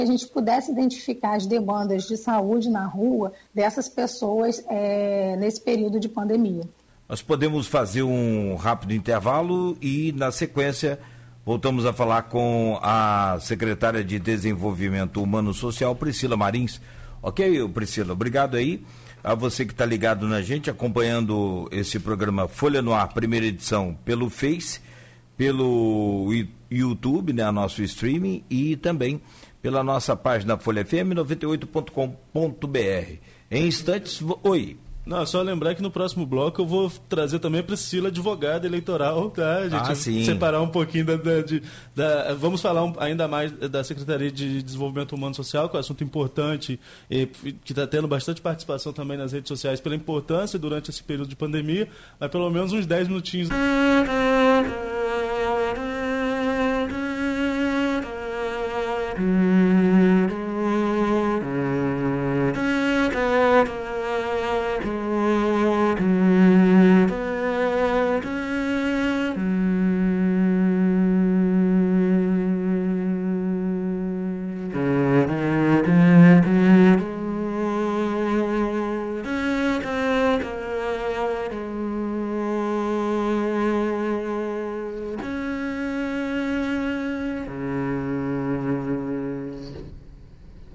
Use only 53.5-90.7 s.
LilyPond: \new Staff \with { instrumentName = "cello" } { \time 4/4 \tempo 4 = 53 cis'8 c'8 ais4 c'4 cis'4 | ais4 fis4 gis4 cis4 | cis'8 b8 ais4 gis4 fis4 | b4 cis'4 fis2~ |
fis2~ fis8. cis8 dis8 f16~ | f16 fis8 gis2 cis'8 c'8 ais16~ | ais8. gis2.~ gis16 | cis'2 cis2 | }